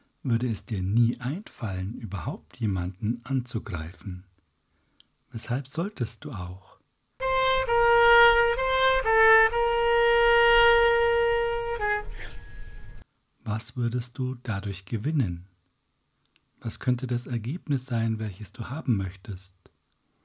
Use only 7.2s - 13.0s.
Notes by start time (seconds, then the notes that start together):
7.20 C5
7.67 A#4
8.57 C5
9.04 A4
9.51 A#4
11.79 G#4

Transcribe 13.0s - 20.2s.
Was würdest du dadurch gewinnen? Was könnte das Ergebnis sein, welches du haben möchtest?